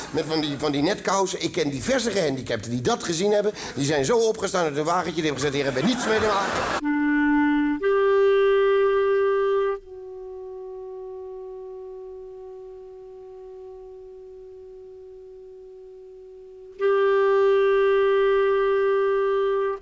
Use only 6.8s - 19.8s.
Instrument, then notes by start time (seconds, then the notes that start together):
clarinet
6.80 D4
7.80 G4
9.77 F#4
16.78 G4